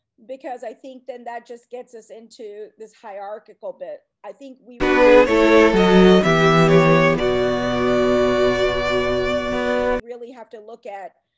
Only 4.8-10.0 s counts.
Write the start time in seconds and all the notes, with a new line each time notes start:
4.80 B3 D4 F#4 B4
5.04 G#4
5.25 A3 E4 A4 C#5
5.73 F#3 F#4 D#5
6.22 E3 B3 G4 E5
6.68 C#5
7.17 B2 F#4 D5
9.51 B3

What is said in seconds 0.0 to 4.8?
because I think then that just gets us into this hierarchical bit I think we